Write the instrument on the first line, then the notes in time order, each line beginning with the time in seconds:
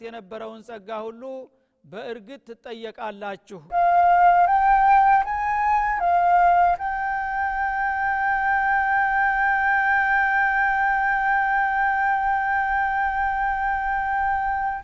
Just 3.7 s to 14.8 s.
flute
3.70 F5
4.46 G5
5.24 G#5
5.99 F5
6.78 G5